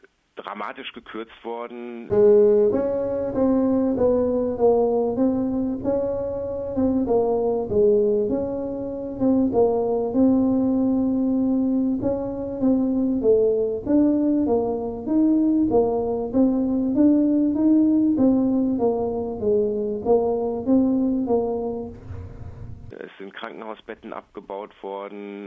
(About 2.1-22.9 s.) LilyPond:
\new Staff \with { instrumentName = "tuba" } { \time 4/4 \tempo 4 = 97 gis4 cis'4 c'4 b4 | ais4 c'4 cis'4. c'8 | ais4 gis4 cis'4. c'8 | ais4 c'2. |
cis'4 c'4 a4 d'4 | ais4 dis'4 ais4 c'4 | d'4 dis'4 c'4 ais4 | gis4 ais4 c'4 ais4 | }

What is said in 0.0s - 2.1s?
dramatisch gekürzt worden.